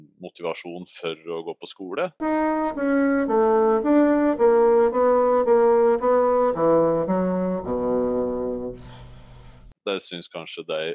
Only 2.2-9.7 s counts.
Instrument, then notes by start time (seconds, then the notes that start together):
bassoon
2.20 D#4
2.75 C#4
3.27 A3
3.82 D4
4.38 A#3
4.91 B3
5.45 A#3
5.99 B3
6.54 E3
7.06 F#3
7.64 B2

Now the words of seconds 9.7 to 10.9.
Det syns kanskje de,